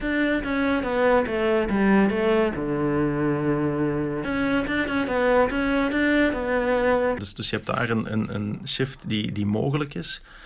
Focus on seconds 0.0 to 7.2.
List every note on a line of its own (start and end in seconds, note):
0.00 0.43 D4
0.43 0.83 C#4
0.83 1.25 B3
1.26 1.68 A3
1.69 2.10 G3
2.10 2.52 A3
2.55 4.23 D3
4.23 4.66 C#4
4.67 4.88 D4
4.88 5.07 C#4
5.07 5.49 B3
5.49 5.91 C#4
5.91 6.32 D4
6.32 7.17 B3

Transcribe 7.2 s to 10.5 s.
dus, dus je hebt daar een, een, een shift die, die mogelijk is.